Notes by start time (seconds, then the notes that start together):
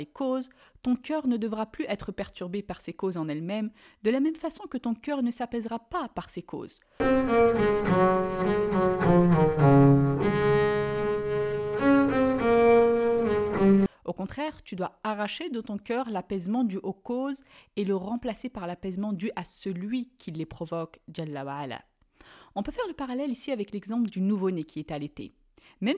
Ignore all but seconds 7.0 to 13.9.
7.00 C4
7.27 A#3
7.57 G#3
7.88 F#3
8.44 G#3
8.73 F#3
9.04 F3
9.33 D#3
9.60 C#3
10.22 G#3
11.79 C#4
12.10 C4
12.40 A#3
13.25 G#3
13.57 G3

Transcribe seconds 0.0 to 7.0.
causes, ton cœur ne devra plus être perturbé par ces causes en elles-mêmes, de la même façon que ton cœur ne s'apaisera pas par ces causes.